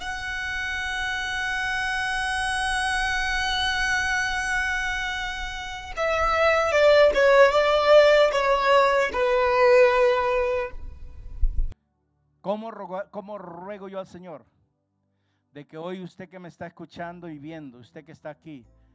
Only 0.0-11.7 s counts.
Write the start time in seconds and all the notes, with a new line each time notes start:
0.00 F#5
5.96 E5
6.71 D5
7.14 C#5
7.51 D5
8.31 C#5
9.13 B4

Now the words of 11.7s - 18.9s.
¿Cómo, ruego yo al Señor? De que hoy usted que me está escuchando y viendo, usted que está aquí,